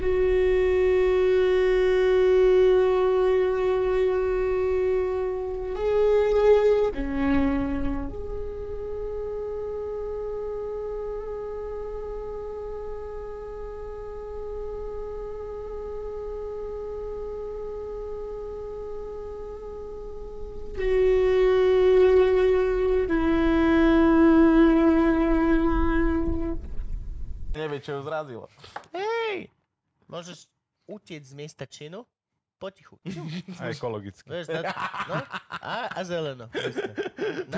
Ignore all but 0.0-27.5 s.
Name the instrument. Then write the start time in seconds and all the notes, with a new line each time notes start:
viola
0.00 F#4
5.75 G#4
6.94 C#4
8.09 G#4
20.77 F#4
23.07 E4